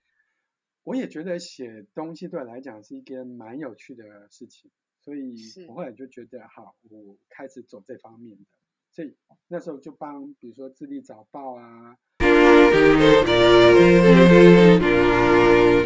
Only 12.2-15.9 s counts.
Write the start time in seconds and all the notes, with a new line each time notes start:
12.20 A#3 D4 F4 A#4
12.71 D#3 D#4 G4
12.98 A4 C5
13.22 A#2 F4 A#4 D5
13.73 F3 C5
14.01 C4 A4
14.13 G4
14.28 F4 A4
14.58 D#4
14.79 A#2 D4 F4 A#4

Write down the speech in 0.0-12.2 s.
我也觉得写东西对我来讲是一件蛮有趣的事情，所以我后来就觉得好，我开始走这方面的，所以那时候就帮，比如说《智利早报》啊，